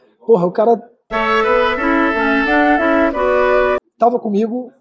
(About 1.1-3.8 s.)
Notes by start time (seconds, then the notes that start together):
1.10 A3 A4 C#5 E5
1.43 B3 B4
1.76 C#4 E4 A4
2.14 A3 C#4
2.45 D4 F#5
2.77 C#4 E4 E5
3.12 B3 F#4 B4 D5